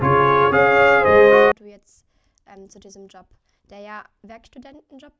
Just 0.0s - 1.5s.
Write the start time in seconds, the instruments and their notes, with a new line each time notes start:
0.00 tuba C#3, trombone F4, horn G#4, trumpet C#5
0.50 tuba C#4, trombone G#4, horn C#5, trumpet F5
1.01 tuba G#3, horn C5, trumpet D#5
1.30 trombone F#4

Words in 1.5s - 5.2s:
du jetzt ähm, zu diesem Job, der ja Werkstudentenjob